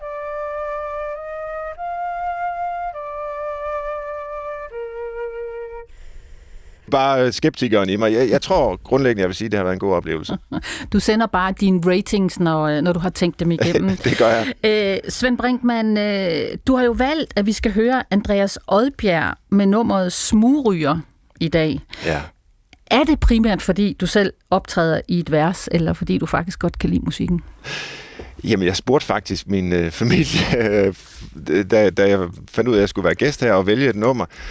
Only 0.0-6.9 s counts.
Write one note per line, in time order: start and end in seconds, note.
0.00 1.14 D5
1.14 1.73 D#5
1.76 2.93 F5
2.93 4.69 D5
4.70 5.88 A#4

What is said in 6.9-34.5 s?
bare øh, skeptikeren i mig. Jeg, jeg tror grundlæggende, jeg vil sige, at det har været en god oplevelse. Du sender bare dine ratings, når, øh, når du har tænkt dem igennem. det gør jeg. Øh, Svend Brinkmann, øh, du har jo valgt, at vi skal høre Andreas Odbjerg med nummeret Smugryger i dag. Ja. Er det primært, fordi du selv optræder i et vers, eller fordi du faktisk godt kan lide musikken? Jamen, jeg spurgte faktisk min øh, familie, øh, da, da jeg fandt ud af, at jeg skulle være gæst her og vælge et nummer.